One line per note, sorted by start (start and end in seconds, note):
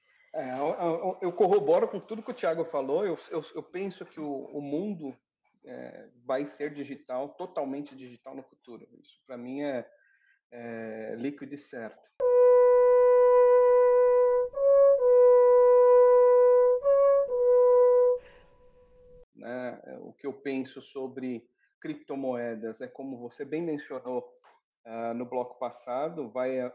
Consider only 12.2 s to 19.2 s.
12.20 14.51 B4
14.53 14.98 C#5
14.98 16.82 B4
16.82 17.28 C#5
17.28 18.20 B4